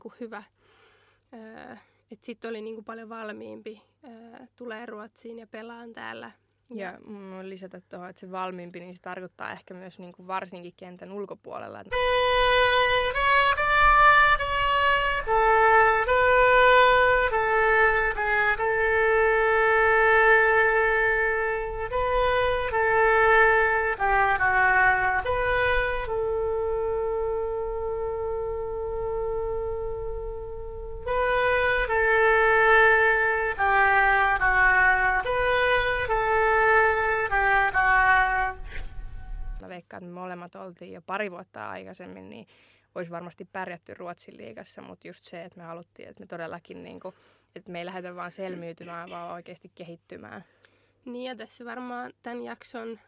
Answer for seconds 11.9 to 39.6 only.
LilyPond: \new Staff \with { instrumentName = "oboe" } { \time 4/4 \tempo 4 = 72 b'4. cis''8 d''4 cis''4 | a'4 b'4. a'4 gis'8 | a'1 | b'4 a'4. g'8 fis'4 |
b'4 a'2.~ | a'2. b'4 | a'2 g'4 fis'4 | b'4 a'4. g'8 fis'4 | }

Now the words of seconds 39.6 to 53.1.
mä veikkaan, että me molemmat oltiin jo pari vuotta aikaisemmin, niin olisi varmasti pärjätty Ruotsin liigassa, mutta just se, että me haluttiin, että me todellakin, niin kuin, että me ei lähdetä vaan selmiytymään, vaan oikeasti kehittymään. Niin ja tässä varmaan tämän jakson